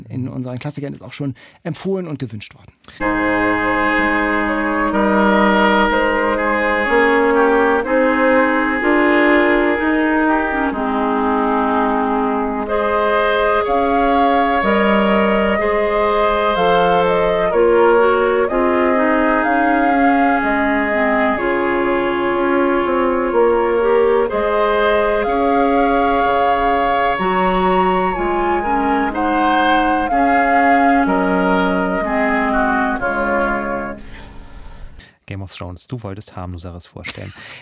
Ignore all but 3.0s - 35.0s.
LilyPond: <<
  \new Staff \with { instrumentName = "flute" } { \time 4/4 \tempo 4 = 62 c''4. cis''8 dis''4 c''4 | cis''4 c''4 ais'2 | gis'2 dis''4 f''4 | dis''2 f''8 dis''8 cis''4 |
dis''4 f''4 dis''4 cis''4~ | cis''2 dis''4 f''4~ | f''4 ais''4 gis''4 fis''4 | f''4 dis''2 cis''4 | }
  \new Staff \with { instrumentName = "oboe" } { \time 4/4 gis'2 ais'4. gis'8~ | gis'8 g'8 gis'2~ gis'8 g'8 | dis'2 c''4 cis''4~ | cis''4 c''2 ais'4 |
gis'1~ | gis'4 ais'4 c''4 cis''4~ | cis''2~ cis''8 ais'8 c''4 | gis'4 ais'4 gis'8 fis'8 f'4 | }
  \new Staff \with { instrumentName = "clarinet" } { \time 4/4 dis'1 | cis'4 dis'4 f'4 dis'8. cis'16 | c'2 gis'2 | ais'4 gis'4 a'4 f'8 fis'8 |
f'8 dis'4 cis'4 c'8 f'4~ | f'4. g'8 gis'2~ | gis'4 fis'4 f'8 cis'8 dis'4 | cis'2 c'4 gis4 | }
  \new Staff \with { instrumentName = "bassoon" } { \time 4/4 gis,4 gis4 g4 gis4 | ais4 c'4 d'4 dis'4 | gis2. cis'4 | g4 gis4 f4 ais4 |
c'4 cis'4 gis4 cis4 | cis'8 c'8 ais4 gis4 cis'4 | cis4 fis4 gis2 | cis'4 fis4 gis4 cis4 | }
>>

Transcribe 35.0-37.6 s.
Game of Thrones, du wolltest harmloseres vorstellen.